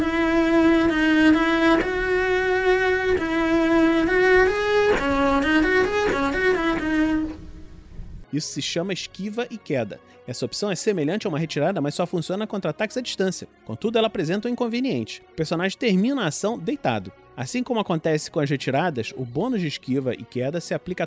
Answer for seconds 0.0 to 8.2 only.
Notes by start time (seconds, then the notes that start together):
0.00 E4
0.89 D#4
1.34 E4
1.81 F#4
3.18 E4
4.07 F#4
4.47 G#4
4.99 C#4
5.43 D#4
5.63 F#4
5.85 G#4
6.12 C#4
6.33 F#4
6.55 E4
6.79 D#4